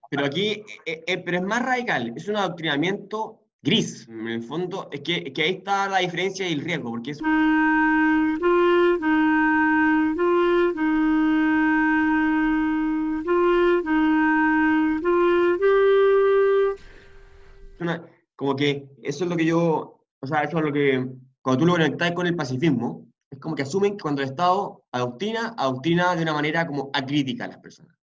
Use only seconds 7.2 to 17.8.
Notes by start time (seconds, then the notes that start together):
7.20 D#4
8.40 F4
8.98 D#4
10.15 F4
10.73 D#4
13.25 F4
13.82 D#4
15.01 F4
15.58 G4